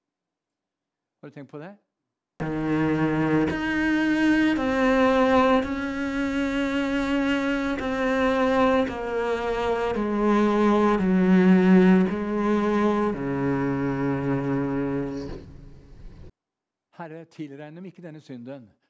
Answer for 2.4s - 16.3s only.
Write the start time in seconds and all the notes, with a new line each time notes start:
2.40 D#3
3.50 D#4
4.56 C4
5.63 C#4
7.79 C4
8.88 A#3
9.94 G#3
10.98 F#3
12.09 G#3
13.13 C#3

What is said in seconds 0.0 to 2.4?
Har du tenkt på det?